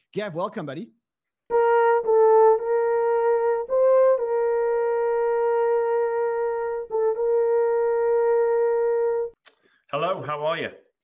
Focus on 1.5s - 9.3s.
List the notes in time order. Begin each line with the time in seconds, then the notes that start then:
1.50 A#4
2.04 A4
2.58 A#4
3.68 C5
4.18 A#4
6.90 A4
7.15 A#4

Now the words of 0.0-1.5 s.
Gav, welcome, buddy.